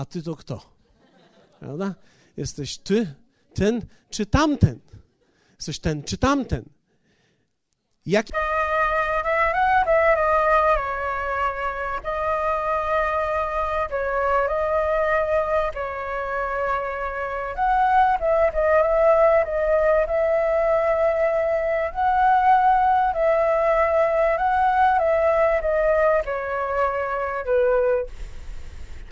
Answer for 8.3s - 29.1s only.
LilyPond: \new Staff \with { instrumentName = "flute" } { \time 4/4 \tempo 4 = 97 dis''4. e''8 fis''8 e''8 dis''4 | cis''2 dis''2~ | dis''4 cis''4 dis''2 | cis''2. fis''4 |
e''8 dis''8 e''4 dis''4 e''4~ | e''2 fis''2 | e''2 fis''4 e''4 | dis''4 cis''2 b'4 | }